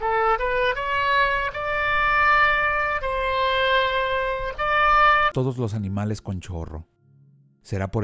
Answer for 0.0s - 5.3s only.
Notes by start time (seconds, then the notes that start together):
0.00 A4
0.39 B4
0.75 C#5
1.53 D5
3.01 C5
4.57 D5